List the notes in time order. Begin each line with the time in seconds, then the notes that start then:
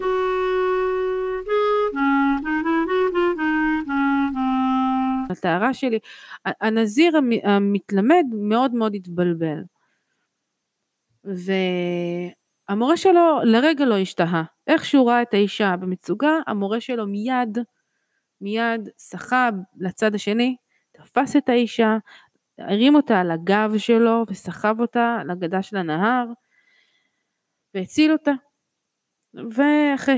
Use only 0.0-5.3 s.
0.00 F#4
1.45 G#4
1.92 C#4
2.42 D#4
2.62 E4
2.86 F#4
3.11 F4
3.34 D#4
3.85 C#4
4.32 C4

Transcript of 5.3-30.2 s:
הטהרה שלי. הנזיר המתלמד מאוד מאוד התבלבל. והמורה שלו לרגע לא השתהה. איך שהוא ראה את האישה במצוגה, המורה שלו מיד, מיד שחה לצד השני, תפס את האישה, הרים אותה על הגב שלו וסחב אותה על הגדה של הנהר והציל אותה. ואחרי